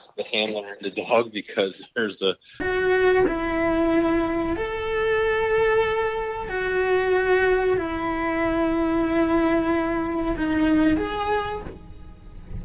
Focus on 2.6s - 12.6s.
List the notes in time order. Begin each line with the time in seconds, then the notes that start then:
2.60 F#4
3.27 E4
4.56 A4
6.48 F#4
7.77 E4
10.36 D#4
10.97 G#4